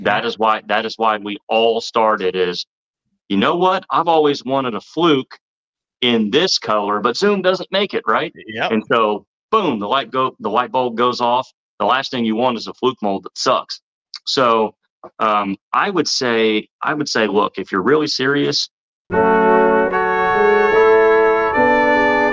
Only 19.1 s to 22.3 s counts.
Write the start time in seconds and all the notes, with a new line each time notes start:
19.10 F#3 A3 C#4 F#4
19.90 F#4 A4 C#5
20.33 G#3
20.71 A3 E4
21.53 B3 D4 D5
21.93 G#4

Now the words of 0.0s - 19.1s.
That is why that is why we all started is you know what? I've always wanted a fluke in this color, but Zoom doesn't make it, right? Yeah. And so boom, the light go the light bulb goes off. The last thing you want is a fluke mold that sucks. So um, I would say I would say, look, if you're really serious,